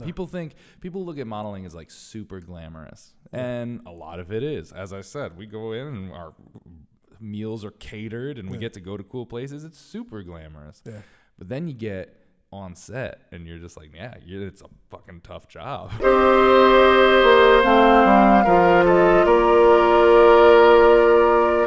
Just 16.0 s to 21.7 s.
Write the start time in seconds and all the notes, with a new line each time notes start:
16.00 C4 G4 C5 D#5
17.23 A#3
17.62 A3 C4 F5
18.04 G3
18.44 F3 F4 A#4
18.84 A4 D#5
19.25 A#3 A#4 D5